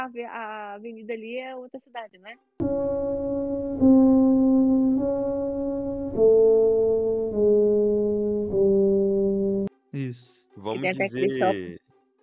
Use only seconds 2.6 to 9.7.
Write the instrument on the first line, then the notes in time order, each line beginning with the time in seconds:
tuba
2.60 C#4
3.80 C4
4.96 C#4
6.15 A3
7.32 G#3
8.51 G3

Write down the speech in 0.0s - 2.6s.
a- avenida ali é outra cidade, né?